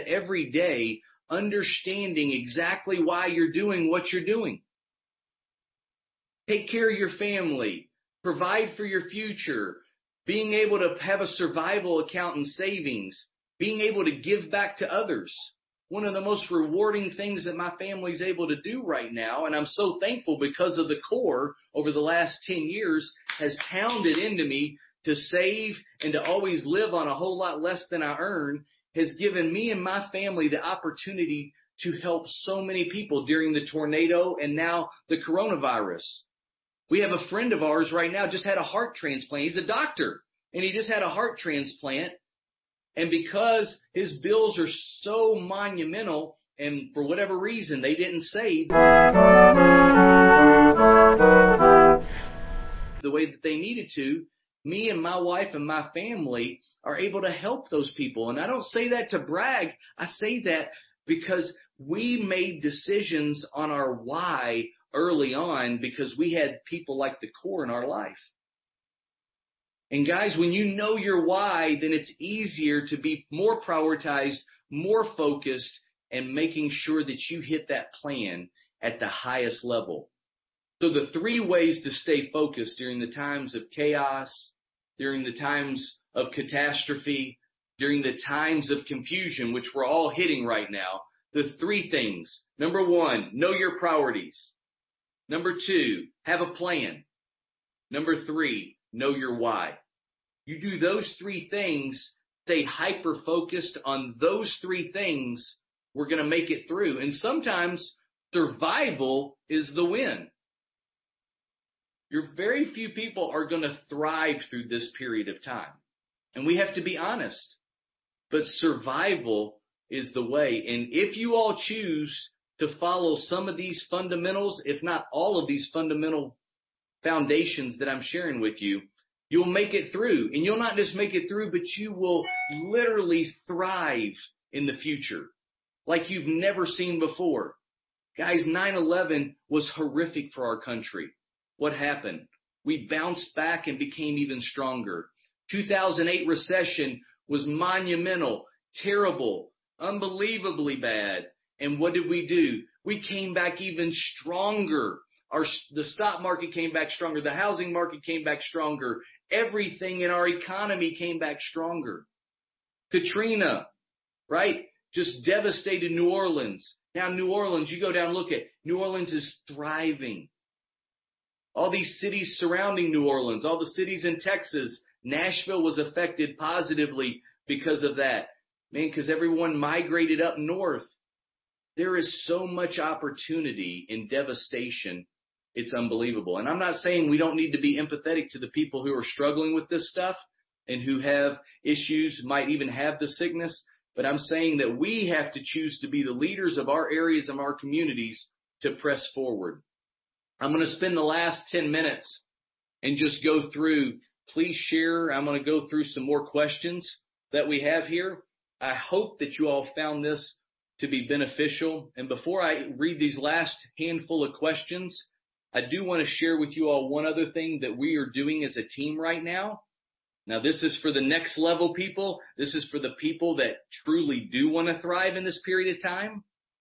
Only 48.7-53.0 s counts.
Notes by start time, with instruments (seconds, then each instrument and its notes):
48.70 bassoon E3, clarinet B3, oboe G#4, flute E5
49.11 bassoon F#3, clarinet A3, oboe A4, flute D5
49.32 clarinet B3
49.52 bassoon F3, clarinet C#4, oboe G#4, flute C#5
49.93 bassoon F#3, oboe F#4, flute A4
50.34 bassoon D3, clarinet D4
50.73 clarinet A3, bassoon A3, oboe E4, flute C#5
51.16 bassoon D#3, clarinet F#3, oboe F#4, flute B4
51.49 flute A4
51.57 bassoon E3, clarinet B3, oboe E4, flute G4